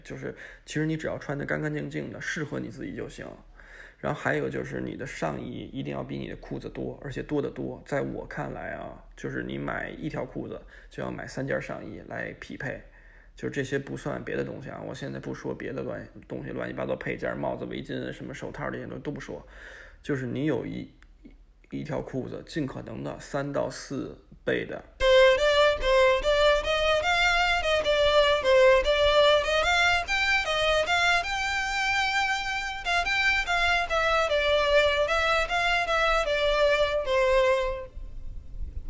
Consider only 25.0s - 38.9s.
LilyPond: \new Staff \with { instrumentName = "violin" } { \time 4/4 \tempo 4 = 149 c''4 d''4 c''4 d''4 | dis''4 f''4. dis''8 d''4~ | d''8 c''4 d''4. dis''8 f''8~ | f''8 g''4 dis''4 f''4 g''8~ |
g''2.~ g''8 f''8 | g''4 f''4 e''4 d''4~ | d''4 e''4 f''4 e''4 | d''2 c''2 | }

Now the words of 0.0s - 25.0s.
就是其实你只要穿的干干净净的，适合你自己就行。然后还有就是你的上衣一定要比你的裤子多，而且多得多。在我看来啊，就是你买一条裤子就要买三件上衣来匹配。就是这些不算别的东西啊，我现在不说别的乱东西，乱七八糟配件、帽子、围巾、什么手套这些都都不说。就是你有一一条裤子，尽可能的三到四倍的